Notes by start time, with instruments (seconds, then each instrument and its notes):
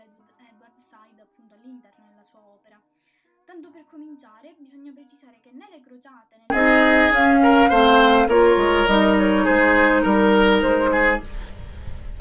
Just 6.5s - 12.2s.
6.50 bassoon C4, clarinet D#4, oboe G#4, flute D#5
7.10 bassoon C#4, clarinet C#4, flute F5
7.42 oboe A#4
7.69 bassoon A3, clarinet C4, oboe C5
8.27 bassoon A#3, clarinet F4, oboe A#4, flute C#5
8.56 bassoon G#3
8.87 bassoon G3, clarinet D#4, flute D#5
9.17 flute C#5
9.44 bassoon G#3, oboe G#4, flute C5
10.02 bassoon G3, oboe A#4, flute A#4
10.61 bassoon G#3, flute C5
10.91 oboe G#4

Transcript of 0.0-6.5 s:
Edward Said appunto all'interno della sua opera. Tanto per cominciare, bisogna precisare che né le crociate né